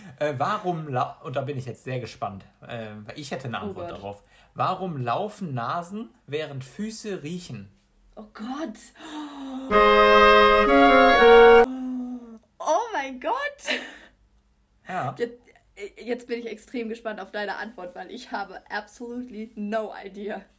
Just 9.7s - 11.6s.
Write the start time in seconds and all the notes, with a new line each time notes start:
9.70 G#3 G#4 C5 D#5
10.66 C#4 C#5 F5
10.88 C4
11.16 A#3 A#4 F#5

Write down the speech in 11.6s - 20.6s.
Oh mein Gott. Ja, Jetzt, jetzt bin ich extrem gespannt auf deine Antwort, weil ich habe absolutely no idea.